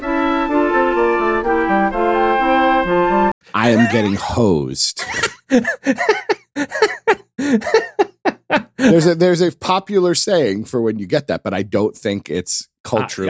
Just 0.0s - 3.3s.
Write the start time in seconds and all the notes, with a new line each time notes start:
0.00 C#4 E4 E5 A5
0.47 D4 F4 A4
0.73 C4
0.94 A#3 D5
1.19 A3
1.42 A#3 E4 G4 G5
1.67 G3
1.90 A3 F4 C5 F5
2.14 G5
2.38 C4 E4
2.84 F3 F4 A5
3.09 G3